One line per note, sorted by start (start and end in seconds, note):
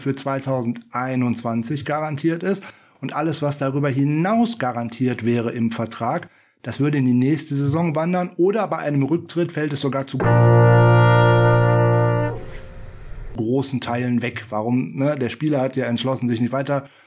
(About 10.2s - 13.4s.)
10.20 12.32 A#2
10.20 12.31 F3
10.20 12.35 D4
10.20 12.35 A#4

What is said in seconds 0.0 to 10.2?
für 2021 garantiert ist. Und alles, was darüber hinaus garantiert wäre im Vertrag, das würde in die nächste Saison wandern oder bei einem Rücktritt fällt es sogar zu